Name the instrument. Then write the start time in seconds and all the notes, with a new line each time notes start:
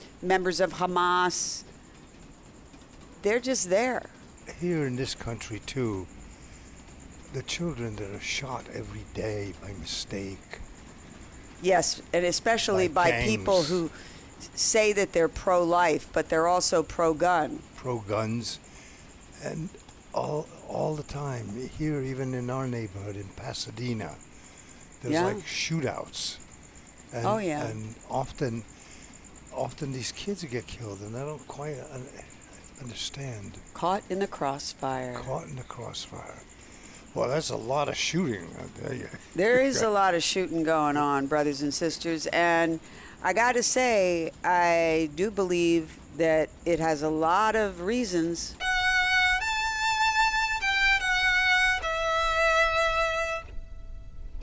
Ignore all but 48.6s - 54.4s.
violin
48.60 F#5
49.40 A5
50.61 G5
51.00 F#5
51.82 E5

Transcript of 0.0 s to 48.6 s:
members of Hamas. They're just there. here in this country too, the children that are shot every day by mistake. Yes, and especially By by, people who say that they're pro-life, but they're also pro-gun. pro guns, and all all the time here, even in our neighborhood in Pasadena, there's Yeah. like shootouts. And, Oh, yeah. and often, often these kids get killed, and I don't quite un- understand. Caught in the crossfire. Caught in the crossfire. Well, that's a lot of shooting. I tell you. There is a lot of shooting going on, brothers and sisters, and I got to say, I do believe that it has a lot of reasons.